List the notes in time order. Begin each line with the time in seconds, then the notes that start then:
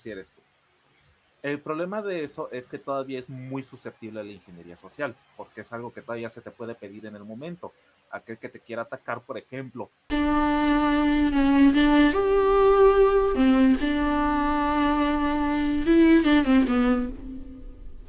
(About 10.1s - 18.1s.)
10.10 D4
11.32 C#4
11.73 D4
12.12 G4
13.34 C4
13.80 D4
15.86 E4
16.24 D4
16.44 C4
16.67 B3